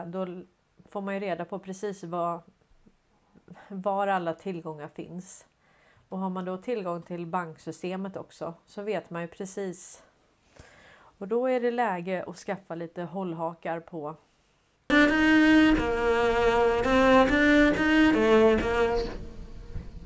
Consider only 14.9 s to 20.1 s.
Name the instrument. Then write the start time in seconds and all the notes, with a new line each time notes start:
cello
14.90 D4
15.09 D#4
15.78 A#3
16.84 C4
17.29 D4
17.76 D#4
18.14 A3
18.61 A#3